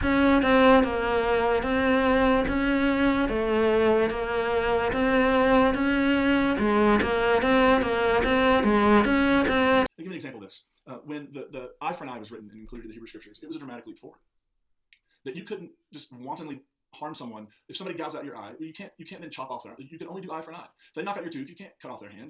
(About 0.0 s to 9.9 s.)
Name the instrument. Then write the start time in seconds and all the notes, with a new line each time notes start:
cello
0.02 C#4
0.42 C4
0.83 A#3
1.62 C4
2.47 C#4
3.29 A3
4.09 A#3
4.92 C4
5.74 C#4
6.59 G#3
7.02 A#3
7.42 C4
7.81 A#3
8.24 C4
8.63 G#3
9.04 C#4
9.47 C4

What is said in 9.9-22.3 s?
I'll give you an example of this. Uh, when the, the eye for an eye was written and included in the Hebrew Scriptures, it was a dramatic leap forward. That you couldn't just wantonly harm someone. If somebody gouges out your eye, you can't you can't then chop off their. You can only do eye for an eye. If they knock out your tooth, you can't cut off their hand.